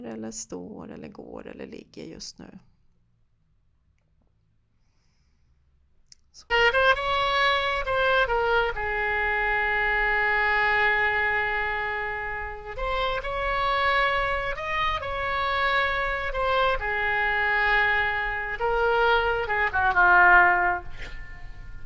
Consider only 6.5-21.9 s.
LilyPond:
\new Staff \with { instrumentName = "oboe" } { \time 4/4 \tempo 4 = 134 ais'8 c''8 cis''2 c''4 | ais'4 gis'2.~ | gis'1~ | gis'2 c''4 cis''4~ |
cis''2 dis''4 cis''4~ | cis''2 c''4 gis'4~ | gis'2. ais'4~ | ais'4 gis'8 fis'8 f'2 | }